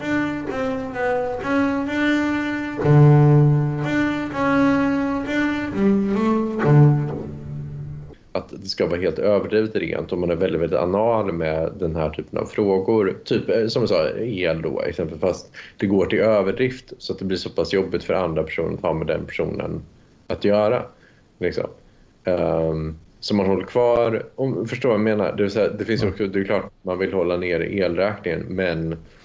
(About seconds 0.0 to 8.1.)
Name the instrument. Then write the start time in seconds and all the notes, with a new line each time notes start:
double bass
0.00 D4
0.50 C4
0.93 B3
1.42 C#4
1.86 D4
2.84 D3
3.84 D4
4.31 C#4
5.26 D4
5.73 G3
6.14 A3
6.64 D3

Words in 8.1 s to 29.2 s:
att det ska vara helt överdrivet rent och man är väldigt, väldigt anal med den här typen av frågor. Typ eh, som jag sa, el då exempel, fast det går till överdrift så att det blir så pass jobbigt för andra personer att ha med den personen att göra. Liksom. Um, så man håller kvar, om, förstår vad jag menar? Det, säga, det finns också, det är klart att man vill hålla ner elräkningen men